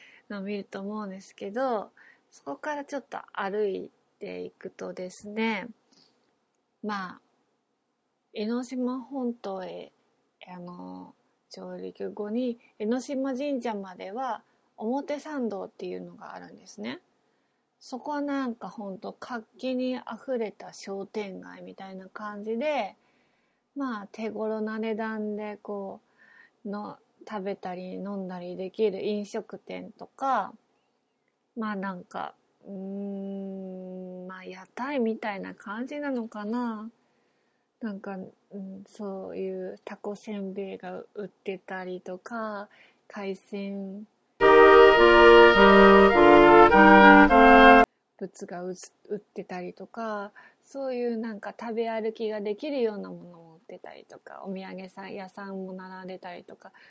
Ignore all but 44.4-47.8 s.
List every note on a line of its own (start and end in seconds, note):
44.40 44.97 D#3
44.40 44.96 G4
44.40 46.40 A#4
44.40 44.98 D#5
44.96 45.54 A#3
44.96 45.54 F4
44.96 45.52 D5
45.52 46.12 G3
45.52 46.13 G4
45.52 46.09 D#5
46.09 46.70 D3
46.09 46.71 F4
46.09 46.67 F5
46.42 46.69 A4
46.69 47.29 G3
46.69 47.00 D#4
46.69 47.27 A#4
46.69 47.27 G5
47.00 47.29 D4
47.28 47.84 A3
47.28 47.84 C4
47.28 47.84 C5
47.28 47.84 F5